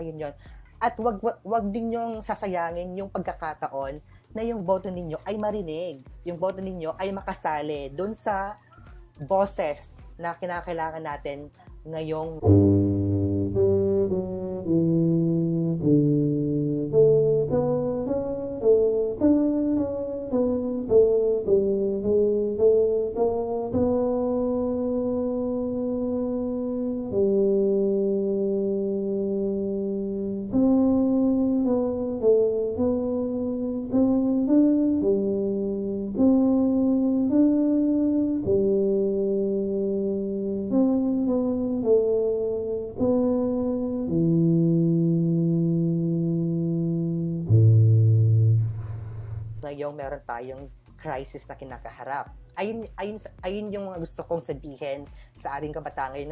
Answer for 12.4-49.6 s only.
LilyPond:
\new Staff \with { instrumentName = "tuba" } { \time 4/4 \tempo 4 = 53 g,4 g8 fis8 e4 d4 | a8 b8 cis'8 a8 d'8 cis'8 b8 a8 | g8 gis8 a8 ais8 b2~ | b4 g2. |
c'4 b8 a8 b4 c'8 d'8 | g4 c'4 d'4 g4~ | g4 c'8 b8 a4 b4 | e2. a,4 | }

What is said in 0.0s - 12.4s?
ayun yon. At wag, wag wag din yung sasayangin yung pagkakataon na yung boto ninyo ay marinig, yung boto ninyo ay makasali doon sa boses na kinakailangan natin ngayong